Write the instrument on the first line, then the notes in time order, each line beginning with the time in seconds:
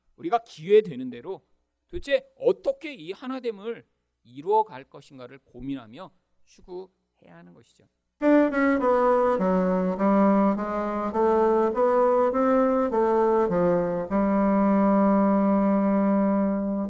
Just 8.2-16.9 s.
bassoon
8.21 D4
8.50 C#4
8.79 B3
9.38 F#3
9.97 G3
10.55 G#3
11.12 A3
11.74 B3
12.32 C4
12.90 A3
13.48 F3
14.09 G3